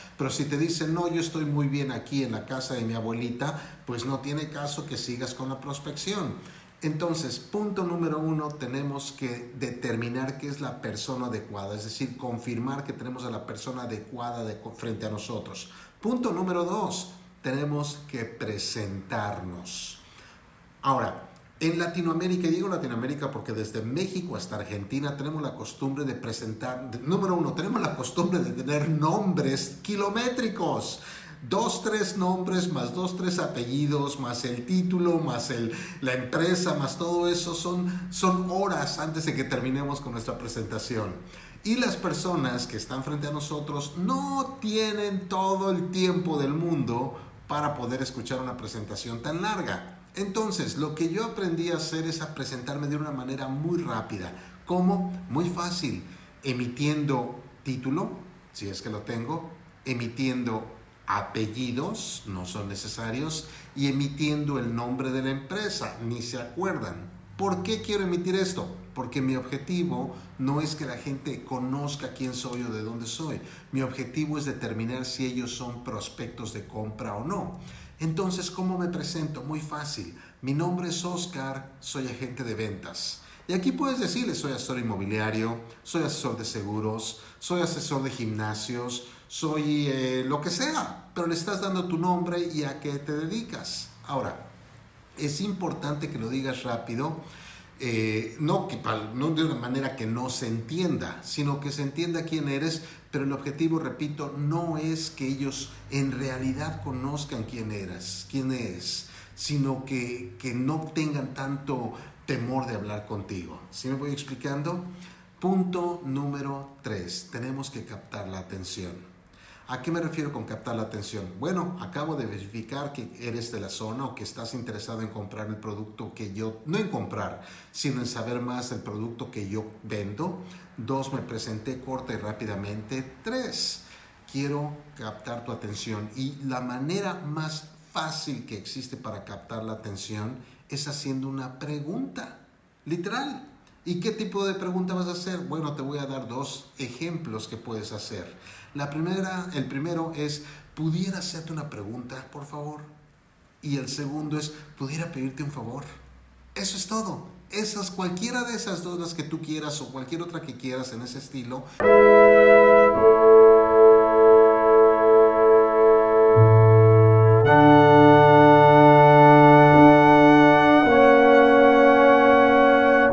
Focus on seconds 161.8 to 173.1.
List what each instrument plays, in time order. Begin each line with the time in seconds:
161.80 tuba G#3, trombone E4, horn B4, trumpet E5
162.93 tuba A3, horn A4, trumpet C#5
166.35 tuba A2
167.44 tuba D3, trombone D4, trumpet F#5
169.74 tuba D4
170.84 tuba A#3, trombone C#4, horn C#5